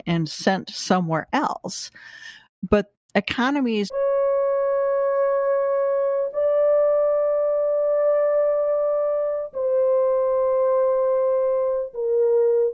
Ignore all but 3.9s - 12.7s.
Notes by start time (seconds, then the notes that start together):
3.90 C#5
6.33 D5
9.53 C5
11.93 A#4